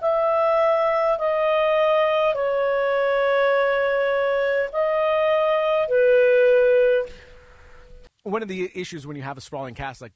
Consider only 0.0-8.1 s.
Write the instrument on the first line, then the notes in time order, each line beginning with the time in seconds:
clarinet
0.00 E5
1.18 D#5
2.34 C#5
4.72 D#5
5.88 B4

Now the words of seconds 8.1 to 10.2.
one of the issues when you have a sprawling cast like